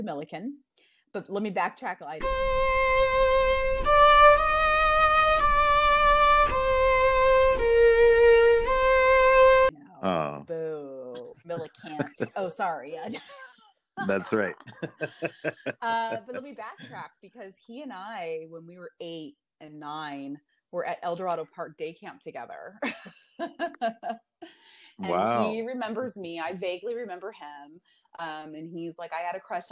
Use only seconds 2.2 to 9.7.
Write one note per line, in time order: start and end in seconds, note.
2.22 3.83 C5
3.84 4.37 D5
4.37 5.39 D#5
5.39 6.47 D5
6.50 7.57 C5
7.58 8.65 A#4
8.65 9.69 C5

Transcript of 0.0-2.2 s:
Millikan. But let me backtrack. I